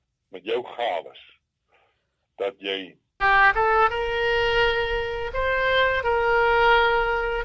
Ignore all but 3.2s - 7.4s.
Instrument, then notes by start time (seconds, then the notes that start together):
oboe
3.20 G4
3.54 A4
3.90 A#4
5.33 C5
6.03 A#4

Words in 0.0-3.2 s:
met jou gawes dat jy